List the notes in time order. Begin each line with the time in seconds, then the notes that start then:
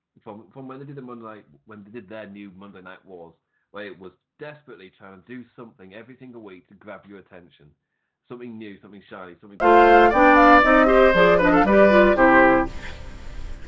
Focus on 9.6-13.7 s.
9.60 A3 F4 C5 F5
10.09 B3 D4 D5 G5
10.35 F5
10.62 C4 D#4 D#5
10.86 G4 C5
11.14 F3 G#4 D5
11.37 D4 B4 D#5
11.52 A4 F5
11.63 G3 G4 B4 D5
11.89 F4
12.15 C3 E4 G4 C5